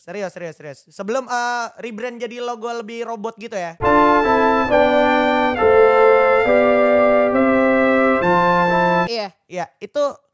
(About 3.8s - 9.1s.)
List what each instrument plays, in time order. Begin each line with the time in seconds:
3.80 tuba D4, trombone F4, horn A4, trumpet A5
4.23 tuba C4, trombone E4
4.67 tuba B3, trombone D4, horn D5, trumpet G5
5.55 trombone A4, horn C5, trumpet F5
5.61 tuba A3
6.44 tuba B3, trombone G4, horn D5
7.32 tuba C4, horn C5, trumpet E5
8.21 tuba F3, trombone F4, trumpet A5
8.69 trombone E4